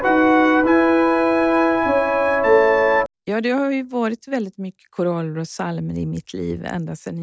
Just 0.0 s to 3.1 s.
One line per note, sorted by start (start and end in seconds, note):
0.00 0.64 D#4
0.00 0.63 F#4
0.00 1.82 B4
0.00 0.64 F#5
0.64 1.85 E4
0.64 3.06 E4
0.64 2.43 G#5
1.85 2.44 C#4
1.85 3.06 C#5
2.43 3.04 A3
2.43 3.03 A5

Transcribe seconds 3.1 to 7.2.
Ja, det har ju varit väldigt mycket koraler och psalmer i mitt liv ända sedan